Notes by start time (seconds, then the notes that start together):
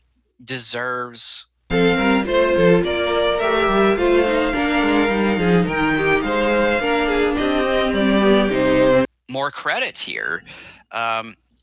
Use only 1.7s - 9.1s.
1.70 F3 C4 A4 F5
1.96 G3 A#4
2.23 A3 F4 C5
2.55 F3 A4
2.82 A#3 A#4 D5
3.39 A3 G4 E5
3.67 G3
3.96 A3 F4 C5 F5
4.25 D#4
4.53 A#3 D4 A#4
4.82 G#3
5.08 G3 D#4
5.37 F3 G#4
5.65 D#3 A#4 G5
5.97 G4
6.21 G#3 C5 F5
6.78 A#3 D4 A#4
7.07 G#4
7.37 C4 G4 D#5
7.64 C4
7.92 G3 D5
8.21 B3
8.49 C3 D#4 C5
8.90 C4